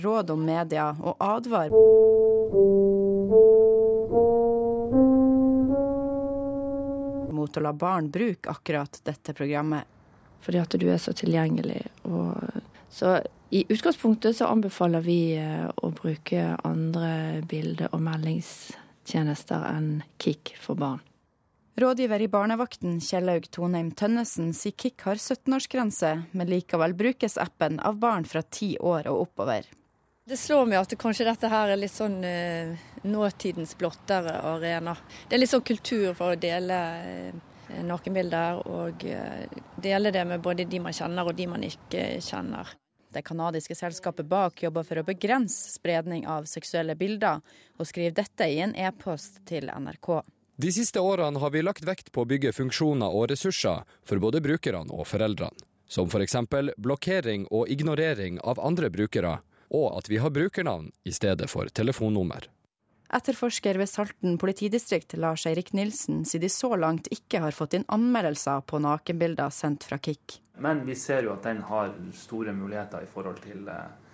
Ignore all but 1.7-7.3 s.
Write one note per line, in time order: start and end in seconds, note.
1.70 2.50 A3
2.51 3.29 G3
3.29 4.09 A3
4.11 4.91 A#3
4.92 5.68 C4
5.68 7.28 C#4